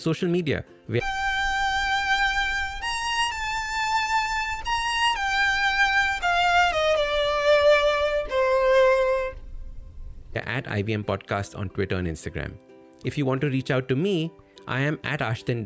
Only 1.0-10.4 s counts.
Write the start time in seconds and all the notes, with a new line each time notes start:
1.00 G5
2.81 A#5
3.31 A5
4.65 A#5
5.15 G5
6.22 F5
6.72 D#5
6.95 D5
8.29 C5